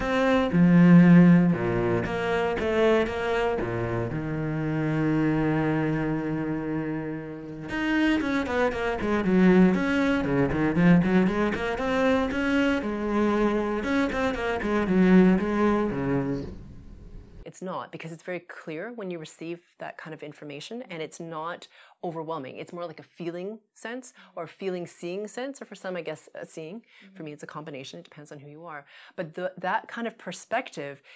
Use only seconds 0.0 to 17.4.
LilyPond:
\new Staff \with { instrumentName = "cello" } { \time 4/4 \tempo 4 = 117 c'4 f2 ais,4 | ais4 a4 ais4 ais,4 | dis1~ | dis2. dis'4 |
cis'8 b8 ais8 gis8 fis4 cis'4 | cis8 dis8 f8 fis8 gis8 ais8 c'4 | cis'4 gis2 cis'8 c'8 | ais8 gis8 fis4 gis4 cis4 | }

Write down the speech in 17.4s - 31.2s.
It's not because it's very clear when you receive that kind of information and it's not overwhelming. It's more like a feeling sense or feeling seeing sense, or for some, I guess, seeing. Mm-hmm. For me, it's a combination. It depends on who you are. But the, that kind of perspective,